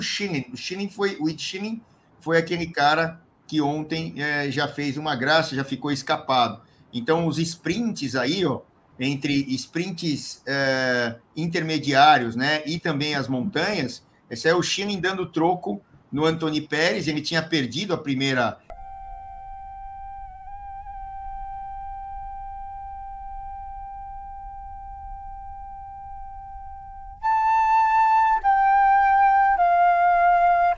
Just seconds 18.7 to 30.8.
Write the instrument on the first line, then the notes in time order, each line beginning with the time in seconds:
flute
18.70 G5
27.22 A5
28.43 G5
29.57 F5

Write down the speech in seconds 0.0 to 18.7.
Schilling. O Schilling foi, o Ed Schilling foi aquele cara que ontem é, já fez uma graça, já ficou escapado. Então, os sprints aí, ó, entre sprints é, intermediários, né, e também as montanhas, esse é o Schilling dando troco no Anthony Pérez, ele tinha perdido a primeira